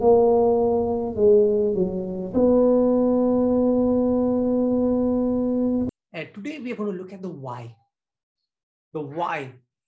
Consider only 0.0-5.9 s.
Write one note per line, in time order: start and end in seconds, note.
0.00 1.15 A#3
1.15 1.74 G#3
1.74 2.33 F#3
2.34 5.87 B3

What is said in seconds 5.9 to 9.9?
And today we are going to look at the why. The why